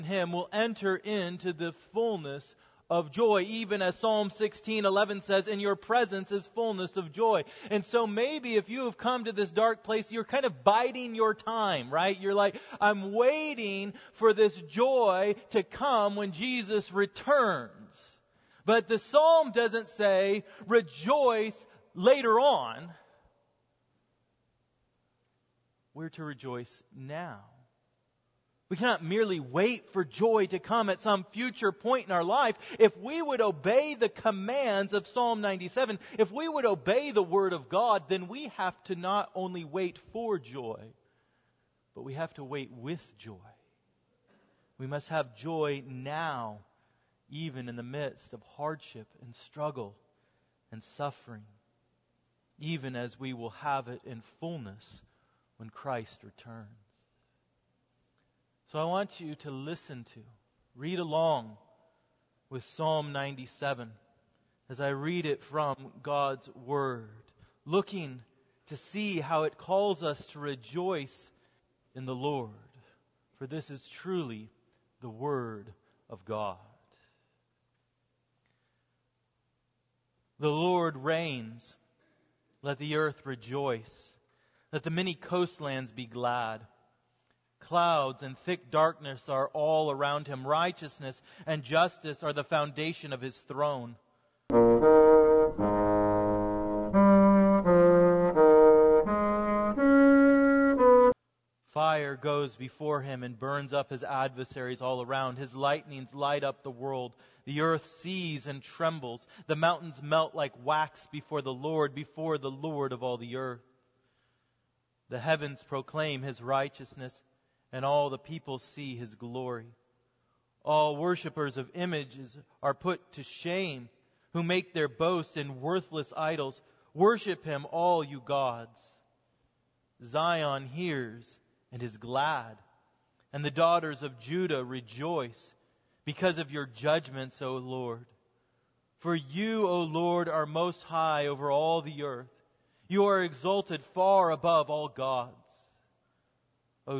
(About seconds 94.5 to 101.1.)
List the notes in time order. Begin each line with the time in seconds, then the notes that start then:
94.50 A#2
94.79 D#3
95.58 G#2
96.92 G3
97.64 F3
98.34 D#3
99.05 G#3
99.75 C#4
100.77 B3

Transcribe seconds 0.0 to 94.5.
Him will enter into the fullness of joy, even as Psalm 16:11 says, "In your presence is fullness of joy." And so maybe if you have come to this dark place, you're kind of biding your time, right? You're like, "I'm waiting for this joy to come when Jesus returns." But the psalm doesn't say, "Rejoice later on." We're to rejoice now. We cannot merely wait for joy to come at some future point in our life. If we would obey the commands of Psalm 97, if we would obey the Word of God, then we have to not only wait for joy, but we have to wait with joy. We must have joy now, even in the midst of hardship and struggle and suffering, even as we will have it in fullness when Christ returns. So I want you to listen to, read along with Psalm 97 as I read it from God's Word, looking to see how it calls us to rejoice in the Lord. For this is truly the Word of God. The Lord reigns. Let the earth rejoice. Let the many coastlands be glad. Clouds and thick darkness are all around him. Righteousness and justice are the foundation of his throne.